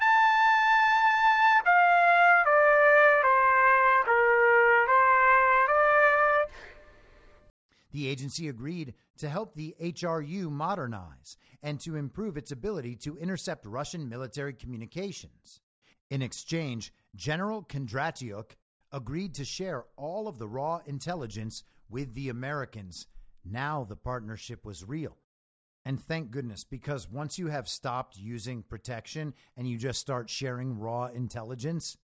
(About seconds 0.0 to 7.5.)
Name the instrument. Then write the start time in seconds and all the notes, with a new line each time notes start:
trumpet
0.00 A5
1.65 F5
2.45 D5
3.22 C5
4.06 A#4
4.87 C5
5.67 D5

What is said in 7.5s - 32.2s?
The agency agreed to help the HRU modernize and to improve its ability to intercept Russian military communications. In exchange, General Kondratyuk agreed to share all of the raw intelligence with the Americans. Now the partnership was real. And thank goodness, because once you have stopped using protection and you just start sharing raw intelligence,